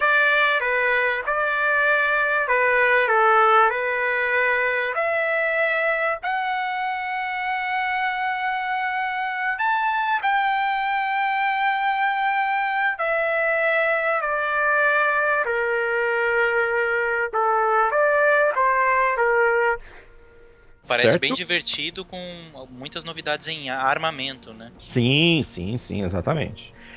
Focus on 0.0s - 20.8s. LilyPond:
\new Staff \with { instrumentName = "trumpet" } { \time 4/4 \tempo 4 = 97 d''4 b'4 d''2 | b'4 a'4 b'2 | e''2 fis''2~ | fis''2.~ fis''8 a''8~ |
a''8 g''2.~ g''8~ | g''4 e''2 d''4~ | d''4 ais'2. | a'4 d''4 c''4 ais'4 | }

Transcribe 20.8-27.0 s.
Parece certo? bem divertido com muitas novidades em armamento, né? Sim, sim, sim, exatamente.